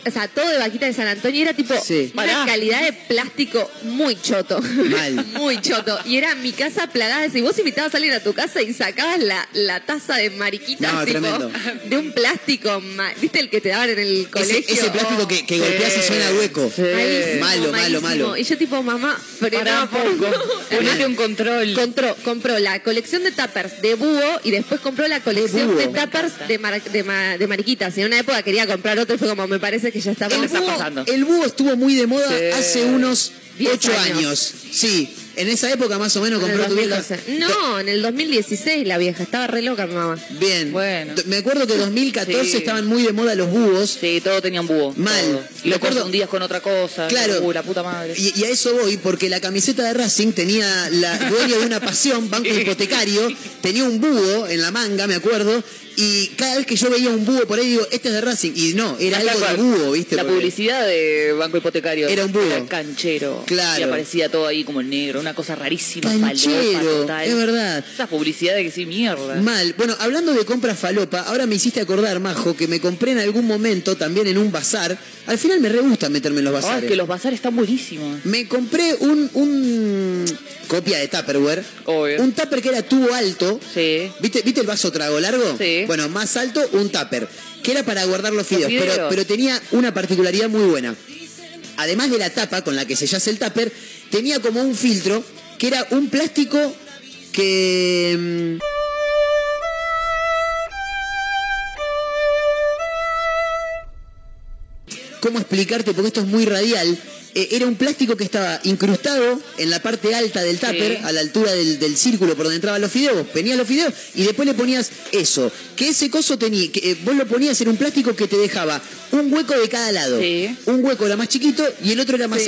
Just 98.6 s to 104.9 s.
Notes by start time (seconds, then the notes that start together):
98.60 D5
99.61 E5
100.71 G5
101.77 D5
102.79 E5